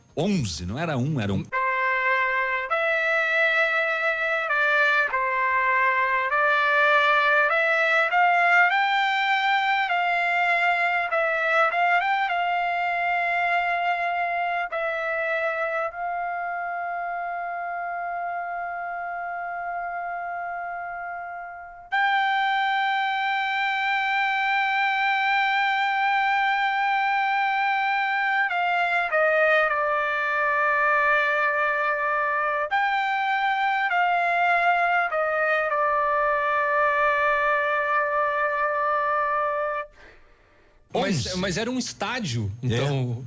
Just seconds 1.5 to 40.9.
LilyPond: \new Staff \with { instrumentName = "trumpet" } { \time 4/4 \tempo 4 = 50 c''4 e''4. d''8 c''4 | d''4 e''8 f''8 g''4 f''4 | e''8 f''16 g''16 f''2 e''4 | f''1~ |
f''4 g''2.~ | g''2~ g''8 f''8 dis''8 d''8~ | d''2 g''4 f''4 | dis''8 d''2.~ d''8 | }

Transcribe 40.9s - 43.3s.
Mas, mas era um estádio, então.